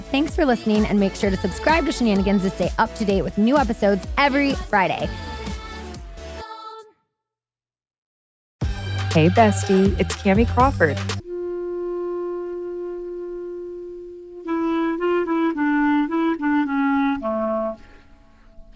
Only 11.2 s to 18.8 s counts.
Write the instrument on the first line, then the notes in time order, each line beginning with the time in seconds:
clarinet
11.20 F4
14.45 E4
14.98 F4
15.25 E4
15.54 D4
16.08 E4
16.38 D4
16.64 C#4
17.20 A3